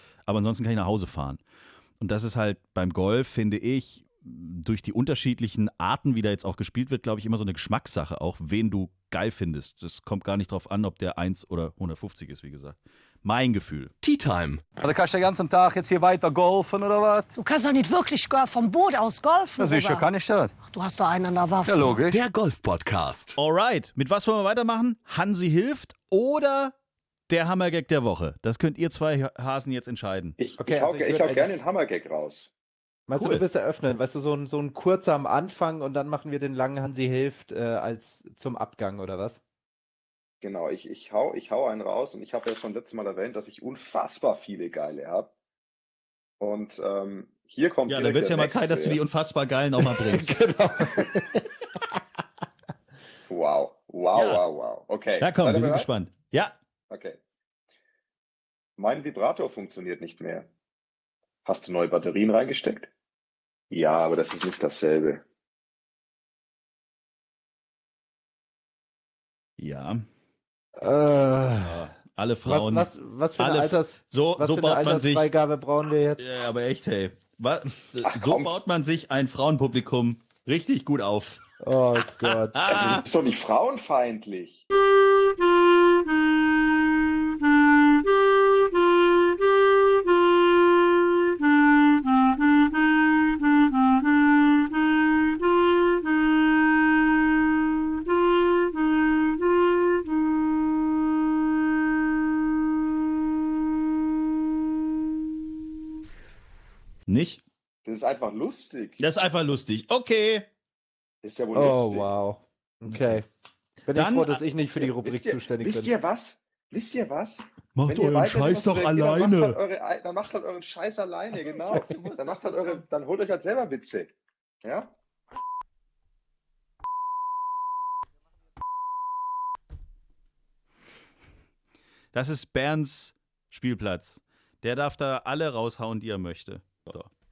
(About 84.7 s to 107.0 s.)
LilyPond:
\new Staff \with { instrumentName = "clarinet" } { \time 4/4 \tempo 4 = 90 g'4 f'4 dis'2 | d'4 g'4 f'4 g'4 | f'2 d'4 c'8 d'8 | dis'4 d'8 c'8 d'4 dis'4 |
f'4 dis'2. | f'4 dis'4 f'4 dis'4~ | dis'1~ | dis'1 | }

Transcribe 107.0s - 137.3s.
nicht? Das ist einfach lustig. Das ist einfach lustig. Okay. Das ist ja wohl Oh, lustig. wow. Okay. Bin Dann- ich froh, dass ich nicht für die Rubrik wisst ihr, zuständig wisst bin. ihr was? Wisst ihr was? Macht Wenn euren Scheiß doch demonstriert, Dann macht, alleine. halt eure, dann macht halt euren Scheiß alleine, genau. dann macht halt eure, dann holt euch halt selber Witze. Ja? Das ist Bernds Spielplatz. Der darf da alle raushauen, die er möchte. So.